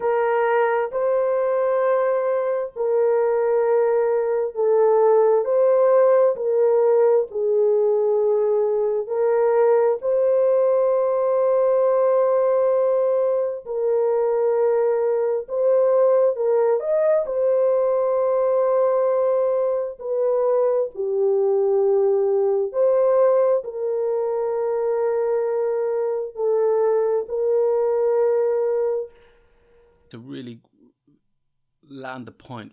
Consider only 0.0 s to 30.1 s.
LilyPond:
\new Staff \with { instrumentName = "horn" } { \time 4/4 \tempo 4 = 66 ais'4 c''2 ais'4~ | ais'4 a'4 c''4 ais'4 | gis'2 ais'4 c''4~ | c''2. ais'4~ |
ais'4 c''4 ais'8 dis''8 c''4~ | c''2 b'4 g'4~ | g'4 c''4 ais'2~ | ais'4 a'4 ais'2 | }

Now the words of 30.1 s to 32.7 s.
to really land the point